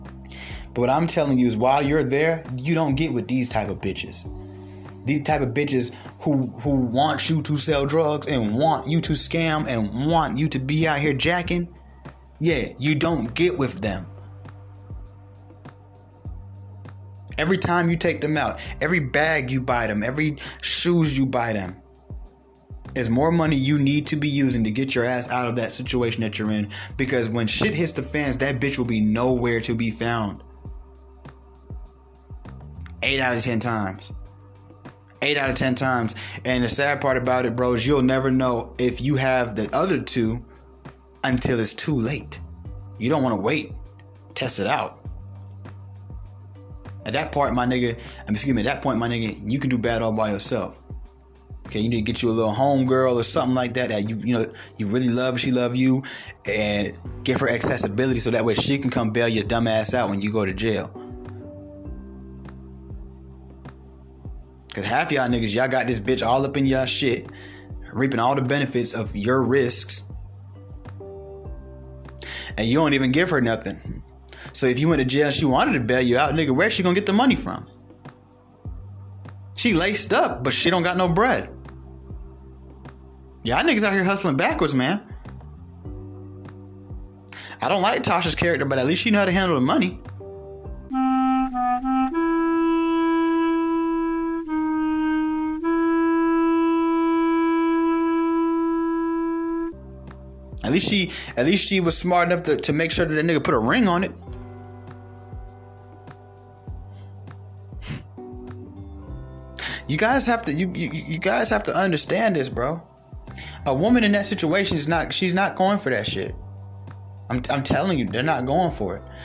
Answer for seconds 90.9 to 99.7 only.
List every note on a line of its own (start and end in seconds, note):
90.90 91.49 C4
91.50 91.79 B3
91.80 92.09 C4
92.10 94.44 E4
94.44 95.60 D#4
95.60 99.72 E4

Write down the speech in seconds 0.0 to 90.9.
But what I'm telling you is while you're there, you don't get with these type of bitches. These type of bitches who who want you to sell drugs and want you to scam and want you to be out here jacking. Yeah, you don't get with them. Every time you take them out, every bag you buy them, every shoes you buy them, is more money you need to be using to get your ass out of that situation that you're in. Because when shit hits the fans, that bitch will be nowhere to be found. Eight out of ten times. Eight out of ten times. And the sad part about it, bro, is you'll never know if you have the other two until it's too late. You don't want to wait. Test it out. At that point, my nigga, excuse me, at that point, my nigga, you can do bad all by yourself. Okay, you need to get you a little home girl or something like that that you you know you really love, she love you, and give her accessibility so that way she can come bail your dumb ass out when you go to jail. Cause half y'all niggas, y'all got this bitch all up in y'all shit, reaping all the benefits of your risks, and you don't even give her nothing. So if you went to jail she wanted to bail you out, nigga, where's she gonna get the money from? She laced up, but she don't got no bread. Y'all niggas out here hustling backwards, man. I don't like Tasha's character, but at least she know how to handle the money.